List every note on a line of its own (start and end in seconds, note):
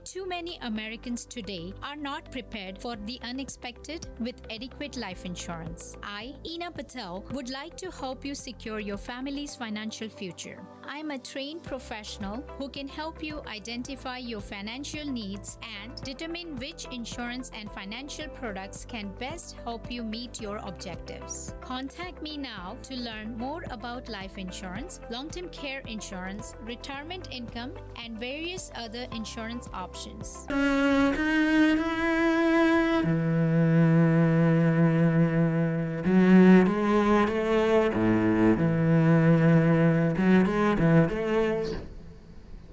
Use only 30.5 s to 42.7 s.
30.50 31.13 C#4
31.15 31.77 D#4
31.77 33.03 E4
33.03 36.03 E3
36.04 36.66 F#3
36.66 37.28 G#3
37.28 37.91 A3
37.94 38.57 A2
38.57 40.15 E3
40.17 40.45 F#3
40.45 40.77 G#3
40.79 41.08 E3
41.08 41.72 A3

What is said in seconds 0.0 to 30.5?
too many Americans today are not prepared for the unexpected with adequate life insurance. I, Ina Patel, would like to help you secure your family's financial future. I'm a professional who can help you identify your financial needs and determine which insurance and financial products can best help you meet your objectives. Contact me now to learn more about life insurance, long term care insurance, retirement income, and various other insurance options.